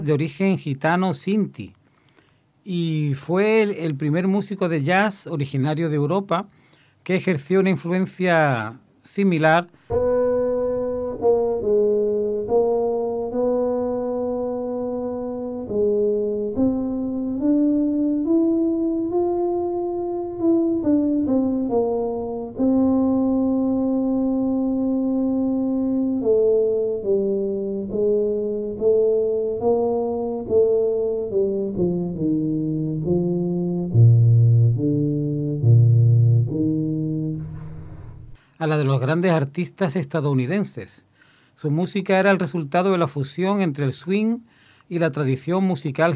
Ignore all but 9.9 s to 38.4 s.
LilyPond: \new Staff \with { instrumentName = "tuba" } { \time 4/4 \tempo 4 = 70 b4. ais8 gis4 ais4 | b2~ b8. gis4 c'16~ | c'8. d'4 e'4 f'4~ f'16~ | f'16 e'8 d'8 c'8 ais4 c'4~ c'16~ |
c'2. a4 | g4 gis4 a4 ais4 | a4 g8 f8 dis4 f4 | ais,4 d4 ais,4 dis4 | }